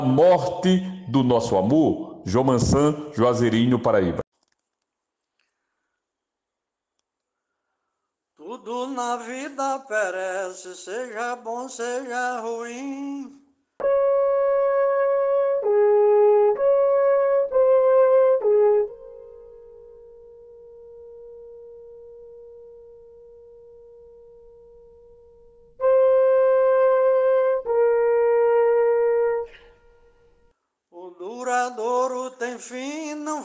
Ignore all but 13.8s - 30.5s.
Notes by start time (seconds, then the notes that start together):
13.80 C#5
15.63 G#4
16.55 C#5
17.50 C5
18.41 G#4
18.87 A#4
25.80 C5
27.65 A#4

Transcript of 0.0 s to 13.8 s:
morte do nosso amor. João Mansan, Juazeirinho, Paraíba. Tudo na vida perece, seja bom, seja ruim.